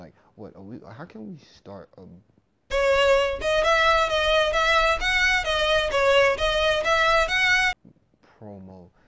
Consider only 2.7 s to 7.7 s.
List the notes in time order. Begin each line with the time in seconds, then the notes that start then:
2.70 C#5
3.41 D#5
3.64 E5
4.09 D#5
4.52 E5
5.00 F#5
5.44 D#5
5.91 C#5
6.37 D#5
6.84 E5
7.28 F#5